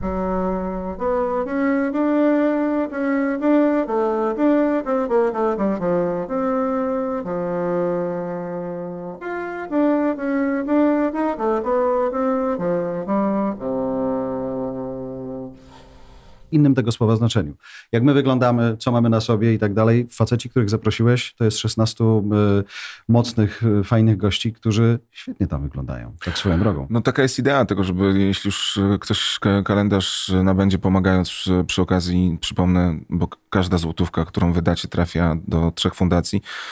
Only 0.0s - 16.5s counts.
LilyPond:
\new Staff \with { instrumentName = "bassoon" } { \time 4/4 \tempo 4 = 124 fis2 b4 cis'4 | d'2 cis'4 d'4 | a4 d'4 c'8 ais8 a8 g8 | f4 c'2 f4~ |
f2. f'4 | d'4 cis'4 d'4 dis'8 a8 | b4 c'4 f4 g4 | c1 | }